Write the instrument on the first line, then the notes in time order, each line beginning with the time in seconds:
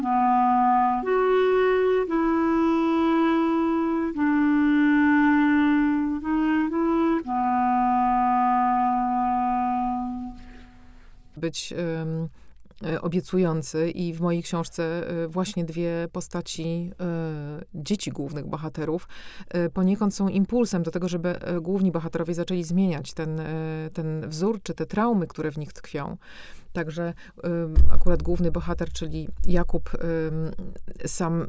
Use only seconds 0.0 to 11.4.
clarinet
0.00 B3
1.03 F#4
2.06 E4
4.13 D4
6.21 D#4
6.68 E4
7.24 B3